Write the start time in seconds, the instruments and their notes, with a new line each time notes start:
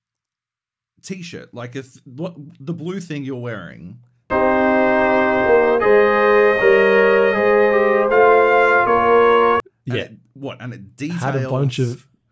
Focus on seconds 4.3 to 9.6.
4.30 tuba C4, trombone D#4, horn G4, trumpet C5
5.46 tuba A#3
5.79 tuba G#3, trombone G#4, horn C5, trumpet D#5
6.57 tuba G3, trombone A#4, horn C#5
7.33 tuba G#3, trombone G#4, horn C5
7.71 trombone G4
8.09 tuba A3, trombone F4, trumpet F5
8.85 tuba A#3, horn A#4, trumpet C#5